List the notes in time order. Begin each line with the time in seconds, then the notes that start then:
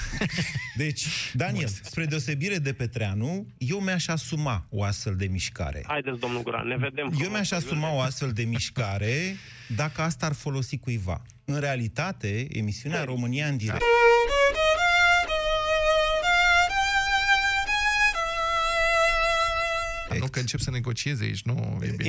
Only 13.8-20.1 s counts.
13.80 A#4
14.28 C#5
14.54 D#5
14.77 F5
15.28 D#5
16.22 F5
16.69 G5
17.66 G#5
18.14 E5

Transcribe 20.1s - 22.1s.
Da, nu că încep să negocieze aici, nu e bine.